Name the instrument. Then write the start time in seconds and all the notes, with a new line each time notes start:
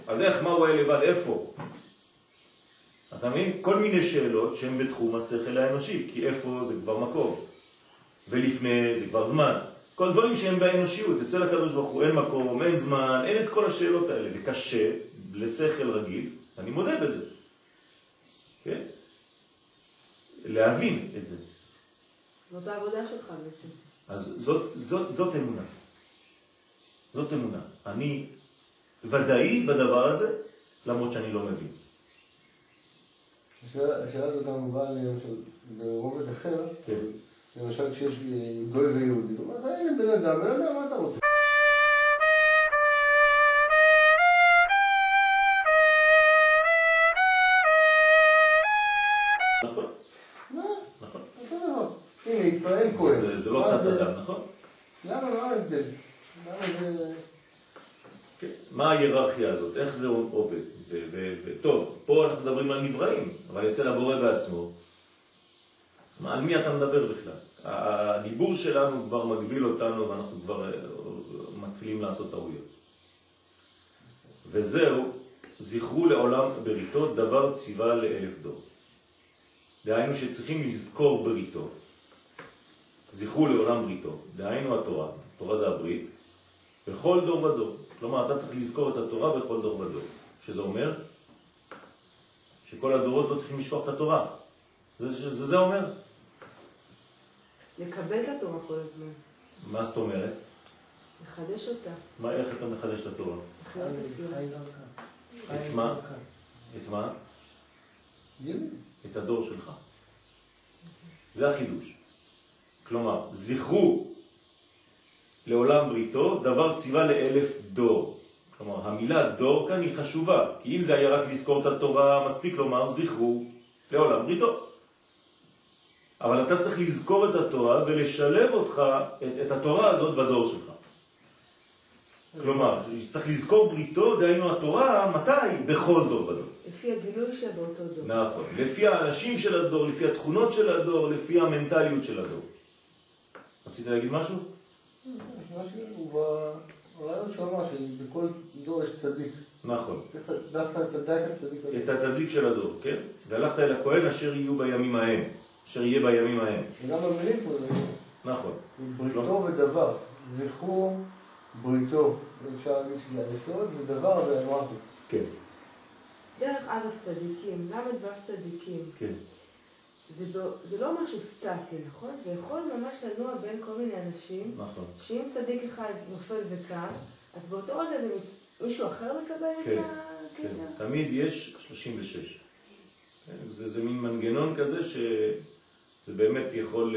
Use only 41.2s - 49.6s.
trumpet
41.22 D5
42.19 D#5
42.71 D5
43.69 D#5
44.17 F5
44.68 G5
45.65 D#5
46.63 E5
47.15 F#5
47.63 D#5
48.63 G#5
49.39 F#5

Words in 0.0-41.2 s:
אז איך, מה הוא היה לבד? איפה? אתה מבין? כל מיני שאלות שהן בתחום השכל האנושי, כי איפה זה כבר מקום, ולפני זה כבר זמן. כל דברים שהם באנושיות, אצל הקדוש ברוך הוא אין מקום, אין זמן, אין את כל השאלות האלה, וקשה לשכל רגיל, אני מודה בזה, כן? להבין את זה. זאת העבודה שלך בעצם. אז זאת, זאת, זאת אמונה. זאת אמונה. אני ודאי בדבר הזה, למרות שאני לא מבין. השאלה הזאת גם באה ברובד אחר, כן. למשל כשיש גוי ויהודי, הוא אומר, הנה בן אדם, בן אדם, מה אתה רוצה?